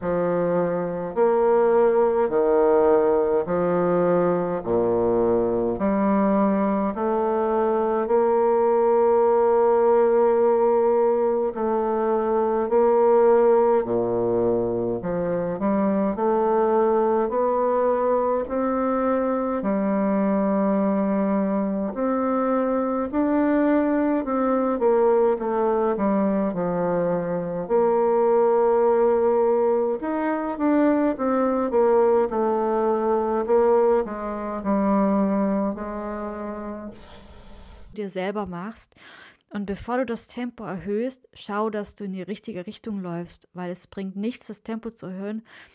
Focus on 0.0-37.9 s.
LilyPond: \new Staff \with { instrumentName = "bassoon" } { \time 4/4 \tempo 4 = 52 f4 ais4 dis4 f4 | ais,4 g4 a4 ais4~ | ais2 a4 ais4 | ais,4 f8 g8 a4 b4 |
c'4 g2 c'4 | d'4 c'8 ais8 a8 g8 f4 | ais2 dis'8 d'8 c'8 ais8 | a4 ais8 gis8 g4 gis4 | }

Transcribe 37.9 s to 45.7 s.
dir selber machst. Und bevor du das Tempo erhöhst, schau, dass du in die richtige Richtung läufst, weil es bringt nichts, das Tempo zu erhöhen